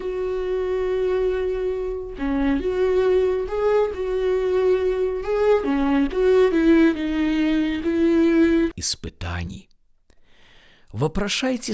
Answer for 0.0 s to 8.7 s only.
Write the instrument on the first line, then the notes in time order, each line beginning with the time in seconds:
viola
0.00 F#4
2.18 C#4
2.60 F#4
3.47 G#4
3.94 F#4
5.23 G#4
5.64 C#4
6.11 F#4
6.51 E4
6.94 D#4
7.83 E4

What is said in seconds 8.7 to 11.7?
испытаний. Вопрошайте